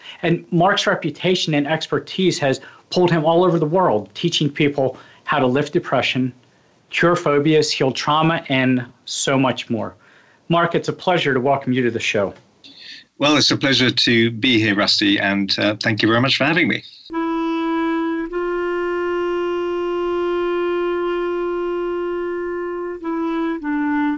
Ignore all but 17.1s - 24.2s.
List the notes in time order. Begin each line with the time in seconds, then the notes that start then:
17.10 E4
18.29 F4
23.00 E4
23.60 D4